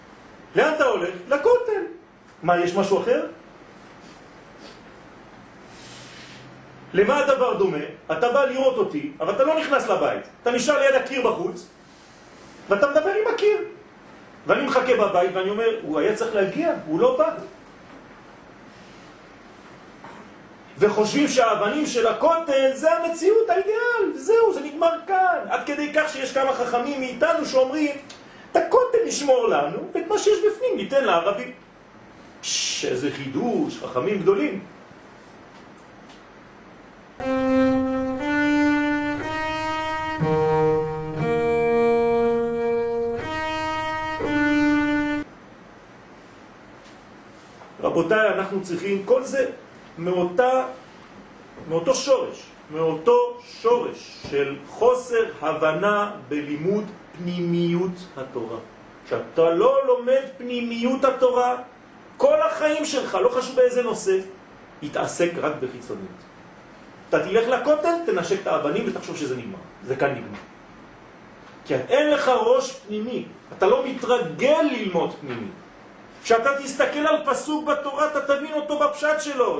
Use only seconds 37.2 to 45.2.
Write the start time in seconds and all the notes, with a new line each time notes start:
37.20 C4
38.20 D4
39.20 D#4
40.20 D#3
41.20 A#3
43.20 D#4
44.25 D4